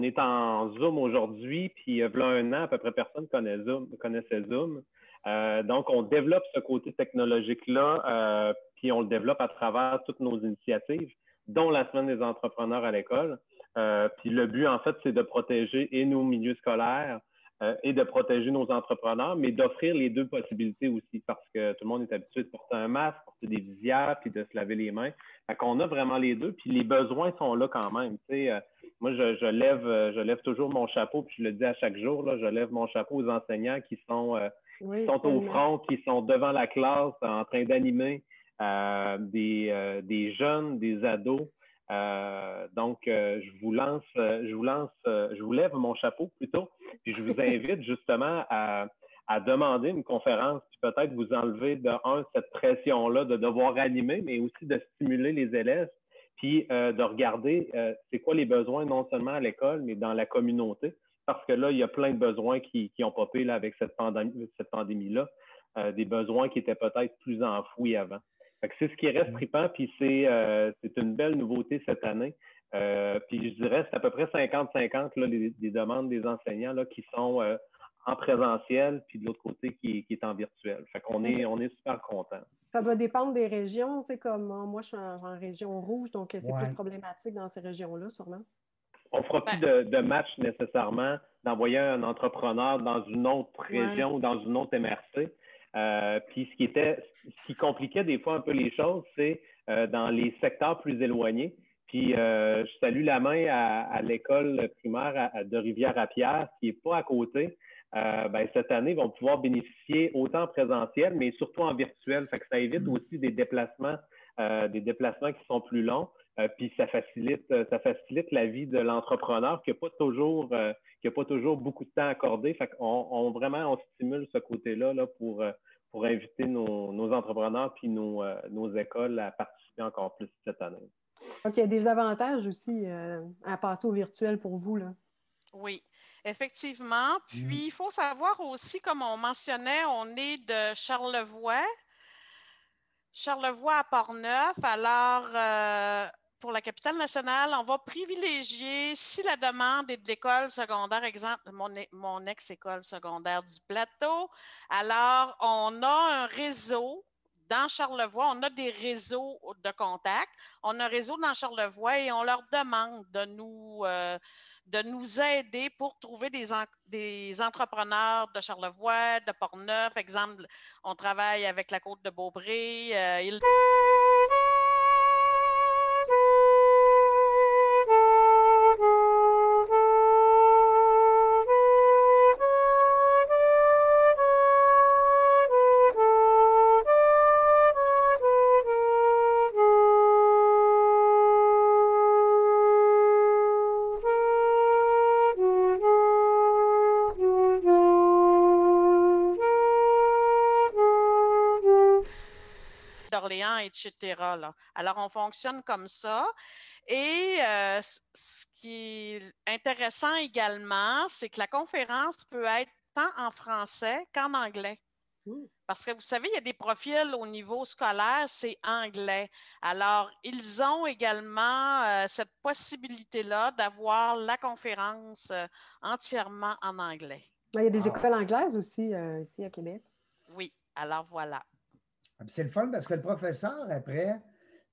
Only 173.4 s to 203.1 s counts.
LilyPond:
\new Staff \with { instrumentName = "saxophone" } { \time 4/4 \tempo 4 = 67 b'4 cis''2 b'4~ | b'4 a'4 gis'4 a'4~ | a'4 b'4 cis''4 d''4 | cis''4. b'8 a'4 d''4 |
cis''8 b'8 ais'4 gis'2~ | gis'2. ais'4~ | ais'8 fis'8 gis'4. fis'8 f'4~ | f'4 ais'4. gis'4 g'8 | }